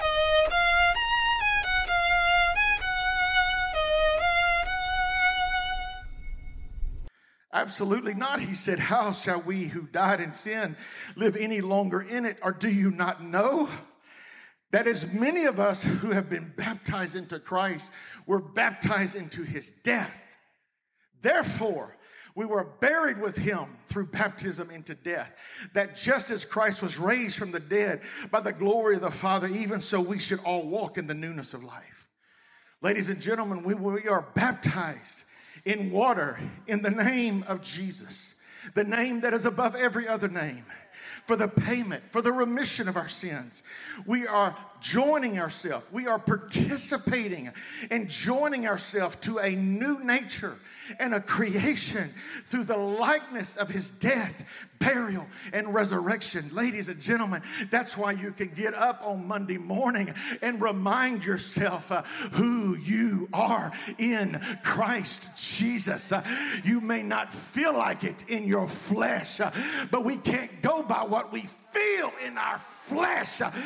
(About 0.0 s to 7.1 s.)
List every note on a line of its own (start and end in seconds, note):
0.00 0.47 D#5
0.50 0.94 F5
0.94 1.40 A#5
1.40 1.63 G#5
1.63 1.87 F#5
1.87 2.55 F5
2.55 2.78 G#5
2.81 3.73 F#5
3.73 4.20 D#5
4.20 4.65 F5
4.65 6.04 F#5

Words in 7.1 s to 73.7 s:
Absolutely not. He said, How shall we who died in sin live any longer in it? Or do you not know? That as many of us who have been baptized into Christ were baptized into his death. Therefore, we were buried with him through baptism into death. That just as Christ was raised from the dead by the glory of the Father, even so we should all walk in the newness of life. Ladies and gentlemen, we, we are baptized in water in the name of Jesus, the name that is above every other name for the payment, for the remission of our sins. We are joining ourselves. We are participating and joining ourselves to a new nature and a creation through the likeness of his death, burial, and resurrection. Ladies and gentlemen, that's why you can get up on Monday morning and remind yourself uh, who you are in Christ Jesus. Uh, you may not feel like it in your flesh, uh, but we can't go by what what we feel in our flesh.